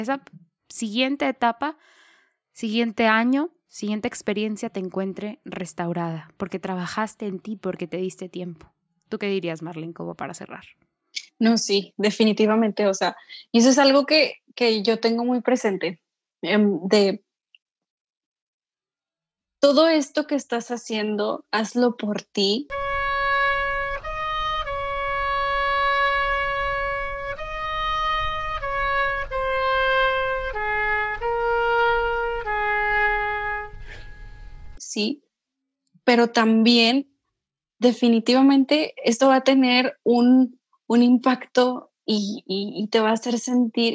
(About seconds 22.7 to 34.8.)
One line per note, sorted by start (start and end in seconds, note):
22.70 23.98 C#5
24.03 24.65 D#5
24.65 27.36 C#5
27.37 28.60 D#5
28.60 29.24 C#5
29.30 30.53 C5
30.53 31.17 G#4
31.21 32.45 A#4
32.45 33.72 G#4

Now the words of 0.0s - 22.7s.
esa siguiente etapa, siguiente año, siguiente experiencia te encuentre restaurada, porque trabajaste en ti, porque te diste tiempo. ¿Tú qué dirías, Marlene, como para cerrar? No, sí, definitivamente. O sea, y eso es algo que, que yo tengo muy presente. Em, de todo esto que estás haciendo, hazlo por ti,